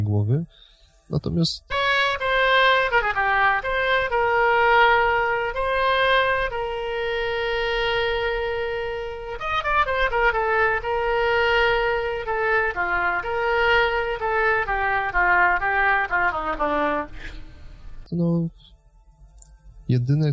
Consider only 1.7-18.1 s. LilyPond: \new Staff \with { instrumentName = "oboe" } { \time 4/4 \tempo 4 = 125 cis''4 c''4. ais'16 gis'16 g'4 | c''4 ais'2. | c''2 ais'2~ | ais'1 |
dis''8 d''8 c''8 ais'8 a'4 ais'4~ | ais'2 a'4 f'4 | ais'2 a'4 g'4 | f'4 g'4 f'8 dis'8 d'4 | }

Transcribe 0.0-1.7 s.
głowy. Natomiast,